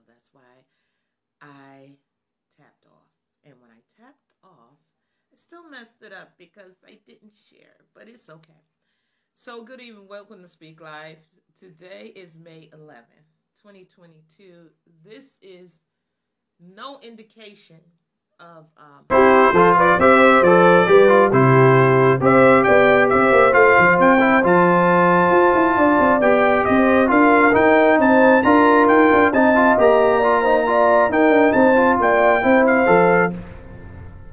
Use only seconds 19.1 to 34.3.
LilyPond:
<<
  \new Staff \with { instrumentName = "trumpet" } { \time 4/4 \tempo 4 = 135 c''4. d''8 e''4 d''4~ | d''4 c''2 e''4 | g''4 e''4 f''4 g''4 | a''1 |
g''4 dis''4 f''4 g''4 | a''4 ais''4 g''4 a''4 | ais''2. g''4 | a''4 g''4. f''4. | }
  \new Staff \with { instrumentName = "horn" } { \time 4/4 g'4 a'8 b'8 c''2 | b'4 g'2 c''4 | d''4 c''2.~ | c''2. d''4~ |
d''4 c''4 ais'2 | c''4 ais'2 dis''4~ | dis''4 d''8 c''8 d''4 ais'4 | c''4 d''4 c''2 | }
  \new Staff \with { instrumentName = "trombone" } { \time 4/4 e'4 f'4 g'4 a'4 | g'8 f'8 e'2 g'4~ | g'2 f'4. e'8 | f'1 |
g'2 f'4 dis'4~ | dis'4 f'2 dis'8 f'8 | g'4 f'8 dis'8 f'4 dis'4~ | dis'8 f'4. e'4 a'4 | }
  \new Staff \with { instrumentName = "tuba" } { \time 4/4 c'4 f4 c'4 f4 | g4 c2 c'4 | b4 c'8 ais8 a8 f8 c'4 | f2 f'8 e'8 d'8 c'8 |
b4 c'4 d'4 dis'4 | c'4 d'4 dis'8 d'8 c'4 | ais2. dis'8 d'8 | c'4 ais4 c'4 f4 | }
>>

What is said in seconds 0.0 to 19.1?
that's why I tapped off. And when I tapped off, I still messed it up because I didn't share, but it's okay. So good evening, welcome to Speak Life. Today is May 11th, 2022. This is no indication of um,